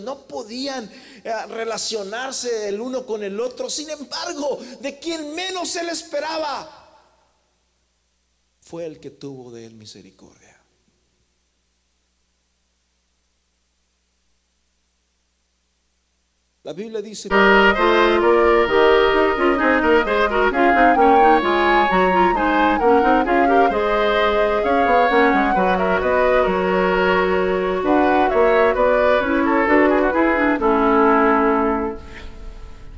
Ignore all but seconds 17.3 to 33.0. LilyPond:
<<
  \new Staff \with { instrumentName = "flute" } { \time 4/4 \tempo 4 = 131 dis''2 d''4 dis''4~ | dis''2. f''4 | g''4 gis''4 ais''4 gis''4 | fis''4 f''4 dis''2 |
f''4 fis''4. e''8 dis''4 | cis''2. fis''4 | e''4 d''4 cis''4 b'4~ | b'4 a'2. | }
  \new Staff \with { instrumentName = "oboe" } { \time 4/4 ais'4 c''4 ais'2~ | ais'4 gis'8 ais'8 c''8 ais'8 gis'4 | cis''2. c''4 | ais'4 gis'8 ais'8 c''2 |
cis''2 b'8 ais'8 b'4 | ais'2. b'4 | cis''4 b'4. a'4 gis'16 fis'16 | gis'4 e'2. | }
  \new Staff \with { instrumentName = "clarinet" } { \time 4/4 g'4 f'2 g'4~ | g'8 f'8 dis'4 gis'8 fis'8 f'8 dis'8 | cis'8 dis'8 f'4 fis'8 f'8 dis'4 | cis'8 dis'8 f'8 g'8 gis'2~ |
gis'4 cis'4 fis'2~ | fis'1~ | fis'2 e'4 fis'4 | e'8 d'8 cis'2. | }
  \new Staff \with { instrumentName = "bassoon" } { \time 4/4 g4 a4 ais4 dis4 | dis'8 cis'8 c'8 ais8 gis4 cis'8 c'8 | ais4 gis4 fis4 gis4 | ais8 c'8 cis'4 gis2 |
cis'8 b8 ais8 gis8 fis4 b4 | fis2. d'4 | ais4 b4 cis'4 d'4 | e'4 a2. | }
>>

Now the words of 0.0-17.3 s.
No podían eh, relacionarse el uno con el otro. Sin embargo, de quien menos él esperaba, fue el que tuvo de él misericordia. La Biblia dice,